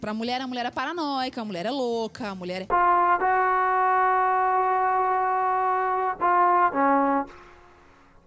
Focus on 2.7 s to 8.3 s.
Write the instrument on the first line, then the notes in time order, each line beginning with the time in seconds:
trombone
2.70 F4
3.20 F#4
6.20 F4
6.72 C#4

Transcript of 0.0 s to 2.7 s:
Pra mulher, a mulher é paranoica, a mulher é louca, a mulher.